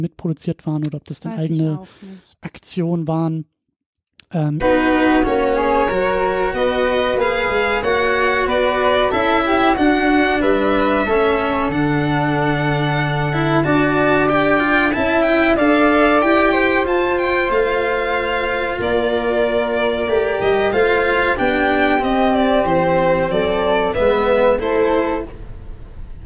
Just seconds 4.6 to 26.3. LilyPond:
<<
  \new Staff \with { instrumentName = "violin" } { \time 4/4 \tempo 4 = 93 b'4 cis''2 dis''4 | f''4 fis''4 d''4 e''4 | fis''4 e''2 fis''4~ | fis''2 a''4 g''4 |
a''8 g''8 f''4 g''4 a''8 g''8 | f''2 d''2~ | d''8 dis''8 f''4 g''4 dis''8 d''8 | c''4 d''4 e''4 c''4 | }
  \new Staff \with { instrumentName = "flute" } { \time 4/4 fis'4. gis'8 ais'4 b'4~ | b'4 cis''4 b'4 a'8 g'8 | fis'4 b'4 a'2~ | a'2 d''2 |
e''4 d''4. c''4.~ | c''2 ais'2~ | ais'4 c''4 g'2~ | g'4 a'4 b'4 a'4 | }
  \new Staff \with { instrumentName = "cello" } { \time 4/4 dis'4 cis'4 fis'2 | gis'4 fis'2 e'4 | d'2 cis'4 d'4~ | d'4. e'8 fis'4 g'8 f'8 |
e'4 a'4 g'4 f'4~ | f'1 | g'4 f'4 d'4 c'4~ | c'2 b4 e'4 | }
  \new Staff \with { instrumentName = "tuba" } { \time 4/4 b4 ais4 fis4 b4 | ais8 gis8 ais4 b4 cis'4 | d'4 g4 a4 d4~ | d2 d'2 |
cis'4 d'4 e'4 f'4 | a2 ais2 | a8 g8 a4 b4 c'4 | e4 fis4 gis4 a4 | }
>>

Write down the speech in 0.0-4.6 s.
mitproduziert waren oder ob das dann Weiß eigene Aktionen waren. Ähm,